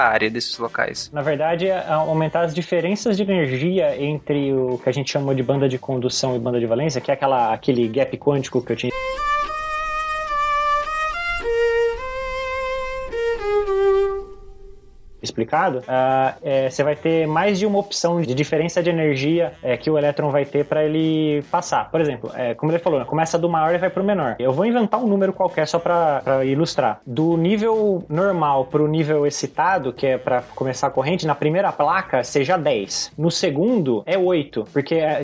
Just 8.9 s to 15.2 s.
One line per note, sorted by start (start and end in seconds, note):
8.90 9.17 C5
9.17 9.45 D5
9.47 10.28 D#5
10.28 10.84 D5
10.85 11.13 D#5
11.13 11.41 F5
11.43 11.97 A#4
11.97 13.09 C5
13.12 13.39 A#4
13.39 13.66 G#4
13.66 14.22 G4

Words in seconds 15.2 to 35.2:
explicado. Uh, é, você vai ter mais de uma opção de diferença de energia é, que o elétron vai ter para ele passar. Por exemplo, é, como ele falou, né, começa do maior e vai para o menor. Eu vou inventar um número qualquer só para ilustrar. Do nível normal para o nível excitado, que é para começar a corrente, na primeira placa seja 10. No segundo é 8, porque é,